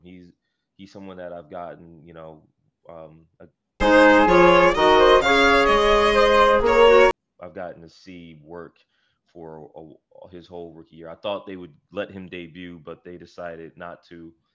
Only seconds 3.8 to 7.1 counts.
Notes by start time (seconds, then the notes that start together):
3.80 G#3 D#4 G#4 C5
4.26 F3 F4 C#5
4.74 D#3 F#4 A#4 D#5
4.98 C5
5.20 C#3 G#4 C#5 F5
5.65 G#3 D#5
6.14 C5
6.60 A#3 A#4 C#5
6.87 F#4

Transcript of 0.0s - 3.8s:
He's he's someone that I've gotten, you know, um, I,